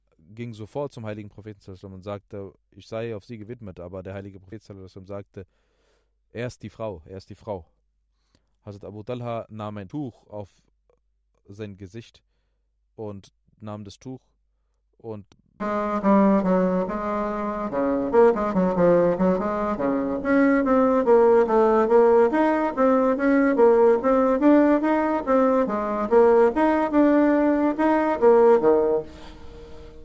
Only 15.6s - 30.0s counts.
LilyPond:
\new Staff \with { instrumentName = "bassoon" } { \time 4/4 \tempo 4 = 143 gis4 g4 fis4 gis4~ | gis4 cis4 ais8 gis8 fis8 f8~ | f8 fis8 gis4 cis4 cis'4 | c'4 ais4 a4 ais4 |
dis'4 c'4 cis'4 ais4 | c'4 d'4 dis'4 c'4 | gis4 ais4 dis'4 d'4~ | d'4 dis'4 ais4 dis4 | }